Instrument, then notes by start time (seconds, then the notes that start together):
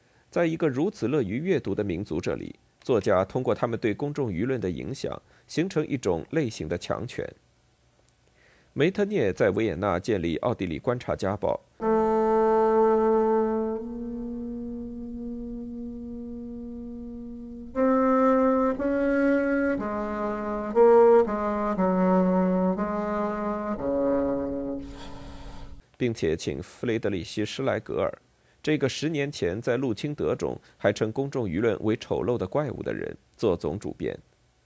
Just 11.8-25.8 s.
bassoon
11.80 A3
13.78 A#3
17.74 C4
18.77 C#4
19.79 G#3
20.74 A#3
21.26 G#3
21.76 F#3
22.75 G#3
23.77 C#3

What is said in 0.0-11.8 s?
在一个如此乐于阅读的民族这里，作家通过他们对公众舆论的影响，形成一种类型的强权。梅特涅在维也纳建立《奥地利观察家报》。